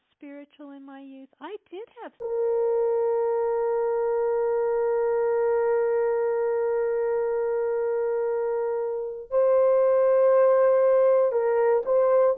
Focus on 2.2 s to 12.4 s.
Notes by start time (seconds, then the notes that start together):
2.20 A#4
9.30 C5
11.32 A#4
11.85 C5